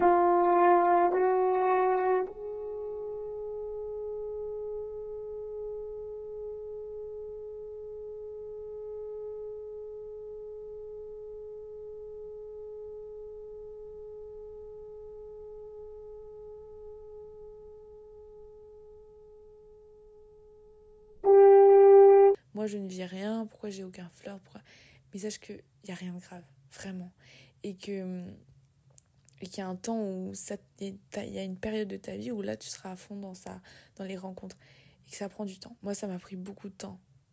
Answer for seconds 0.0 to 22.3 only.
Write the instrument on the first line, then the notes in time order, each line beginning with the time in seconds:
horn
0.00 F4
1.12 F#4
2.26 G#4
21.24 G4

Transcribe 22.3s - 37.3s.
moi je ne vis rien? Pourquoi j'ai aucun fleur? Pourquoi... Mais sache qu'il n'y a rien de grave, vraiment. Et que. Et qu'il y a un temps où il y a une période de ta vie où là tu seras à fond dans ça, dans les rencontres. Et que ça prend du temps. Moi, ça m'a pris beaucoup de temps